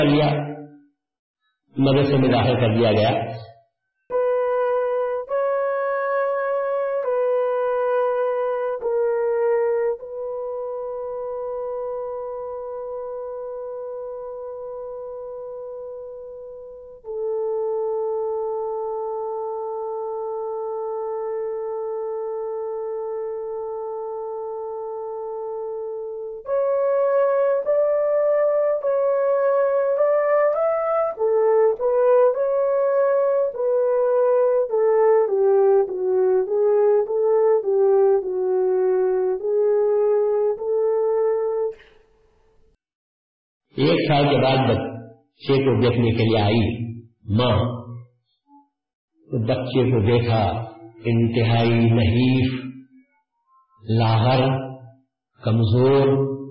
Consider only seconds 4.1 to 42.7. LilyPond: \new Staff \with { instrumentName = "horn" } { \time 4/4 \tempo 4 = 51 b'4 cis''4. b'4. | ais'4 b'2.~ | b'2. a'4~ | a'1~ |
a'2. cis''4 | d''4 cis''4 d''8 e''8 a'8 b'8 | cis''4 b'4 a'8 g'8 fis'8 gis'8 | a'8 g'8 fis'4 gis'4 a'4 | }